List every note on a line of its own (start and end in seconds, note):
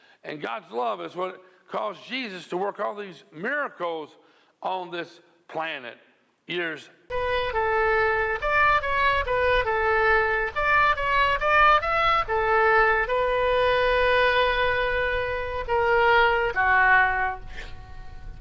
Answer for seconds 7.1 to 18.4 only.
7.10 7.53 B4
7.53 8.39 A4
8.41 8.81 D5
8.81 9.24 C#5
9.25 9.65 B4
9.65 10.51 A4
10.55 10.96 D5
10.96 11.39 C#5
11.40 11.81 D5
11.81 12.24 E5
12.28 13.07 A4
13.07 15.64 B4
15.67 16.53 A#4
16.54 17.40 F#4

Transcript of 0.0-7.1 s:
And God's love is what caused Jesus to work all these miracles on this planet years